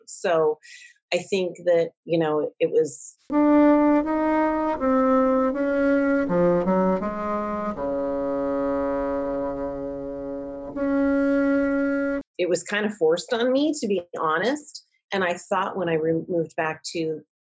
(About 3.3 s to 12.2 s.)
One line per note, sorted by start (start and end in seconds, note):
3.30 4.04 D4
4.04 4.78 D#4
4.78 5.53 C4
5.53 6.27 C#4
6.28 6.64 F3
6.64 7.00 F#3
7.00 7.74 G#3
7.75 10.71 C#3
10.74 12.21 C#4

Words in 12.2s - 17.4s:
it was kind of forced on me to be honest. And I thought when I re- moved back to